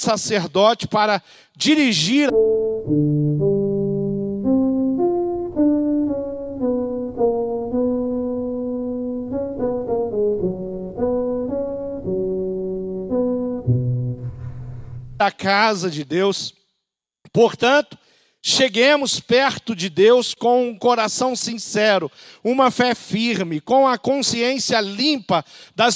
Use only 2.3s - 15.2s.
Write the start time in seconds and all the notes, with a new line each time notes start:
2.30 A3
2.86 D3
3.38 G3
4.44 C4
4.98 F4
5.55 D4
6.06 C#4
6.60 B3
7.16 A#3
7.71 B3
9.30 C#4
9.59 B3
9.87 A#3
10.11 G#3
10.41 F#3
10.97 B3
11.48 C#4
12.05 F#3
13.09 B3
13.66 B2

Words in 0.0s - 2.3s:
sacerdote para dirigir